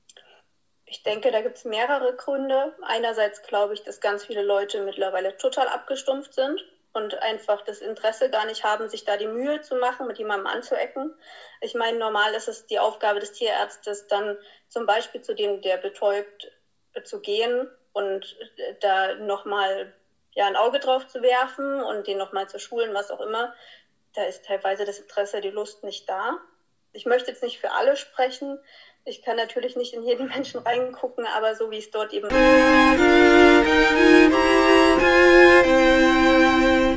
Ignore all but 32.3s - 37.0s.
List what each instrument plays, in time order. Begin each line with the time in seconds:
32.30 cello C4, viola D#4, violin C5 G#5
32.96 cello D4, viola F4, violin A#4 F5
33.64 viola D#4, cello D#4, violin G5
33.95 viola F4, violin G#5
34.28 cello E4, viola G4, violin C5 A#5
34.97 viola F4, cello F4, violin G#5
35.63 cello C4, viola E4, violin G5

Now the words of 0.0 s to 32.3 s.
Ich denke, da gibt es mehrere Gründe. Einerseits glaube ich, dass ganz viele Leute mittlerweile total abgestumpft sind und einfach das Interesse gar nicht haben, sich da die Mühe zu machen, mit jemandem anzuecken. Ich meine, normal ist es die Aufgabe des Tierärztes, dann zum Beispiel zu dem, der betäubt, äh, zu gehen und äh, da nochmal ja, ein Auge drauf zu werfen und den nochmal zu schulen, was auch immer. Da ist teilweise das Interesse, die Lust nicht da. Ich möchte jetzt nicht für alle sprechen. Ich kann natürlich nicht in jeden Menschen reingucken, aber so wie ich es dort eben